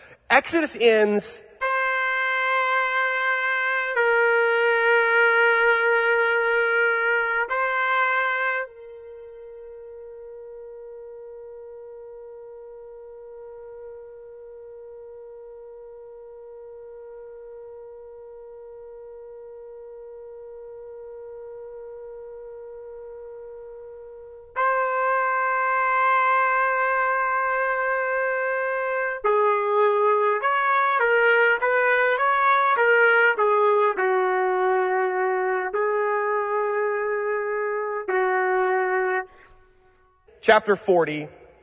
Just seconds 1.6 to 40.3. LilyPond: \new Staff \with { instrumentName = "trumpet" } { \time 4/4 \tempo 4 = 51 c''2 ais'2~ | ais'4 c''4 ais'2~ | ais'1~ | ais'1~ |
ais'2.~ ais'8 c''8~ | c''2.~ c''8 gis'8~ | gis'8 cis''8 ais'8 b'8 cis''8 ais'8 gis'8 fis'8~ | fis'4 gis'2 fis'4 | }